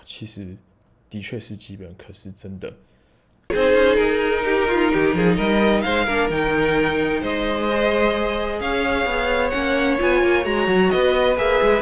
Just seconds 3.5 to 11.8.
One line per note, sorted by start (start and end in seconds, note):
3.50 3.74 C4
3.50 6.08 D#4
3.50 4.42 G#4
3.50 3.96 C5
3.74 3.97 C#4
3.96 4.92 D#4
3.96 5.34 A#4
4.44 4.67 G4
4.68 4.91 F4
4.92 5.14 D#3
4.92 5.15 G4
5.14 5.37 F3
5.14 5.36 G#4
5.36 5.84 G3
5.36 5.82 A#4
5.36 5.81 D#5
5.81 6.07 G#3
5.81 6.05 C5
5.81 6.27 F5
6.05 6.29 A#3
6.05 6.30 D4
6.05 7.20 A#4
6.29 7.21 D#3
6.29 7.68 D#4
6.29 7.23 G5
7.20 8.60 G#3
7.20 8.59 C5
7.20 8.60 D#5
7.69 9.52 G#4
8.60 9.05 C#4
8.60 10.92 C#5
8.60 9.49 F5
9.05 9.51 B3
9.49 9.99 A#3
9.49 9.98 C#4
9.49 9.95 F#5
9.98 10.23 B3
9.98 10.42 F4
9.98 10.45 G#5
10.23 10.45 A#3
10.42 10.67 G#3
10.42 11.35 F#4
10.42 10.90 A#5
10.67 10.90 F#3
10.90 11.37 B3
10.90 11.81 B4
10.90 11.36 D#5
11.37 11.60 A#3
11.37 11.81 G#4
11.37 11.81 E5
11.62 11.81 G#3